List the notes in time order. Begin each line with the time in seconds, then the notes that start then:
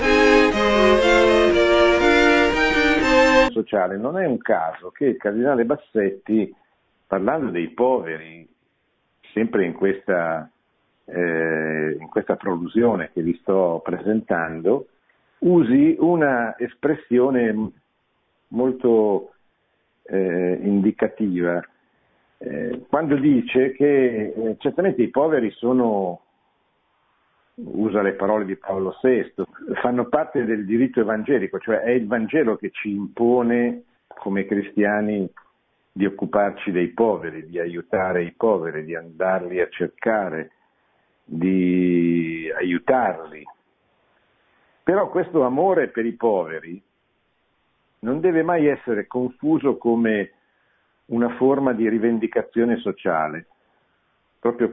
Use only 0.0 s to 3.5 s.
0.00 C4 D#4 G#4 G#5
0.51 G#3 G#4 C5 D#5
0.74 F#4
0.98 A3 F4 F5
1.27 D#5
1.50 A#3 A#4 D5
1.99 D4 F5
2.51 D#4 G5
2.74 D4
3.01 C4 C5 A5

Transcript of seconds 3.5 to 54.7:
sociale. Non è un caso che il cardinale Bassetti, parlando dei poveri, sempre in questa, eh, in questa prolusione che vi sto presentando, usi una espressione molto eh, indicativa, eh, quando dice che eh, certamente i poveri sono usa le parole di Paolo VI, fanno parte del diritto evangelico, cioè è il Vangelo che ci impone come cristiani di occuparci dei poveri, di aiutare i poveri, di andarli a cercare, di aiutarli. Però questo amore per i poveri non deve mai essere confuso come una forma di rivendicazione sociale. Proprio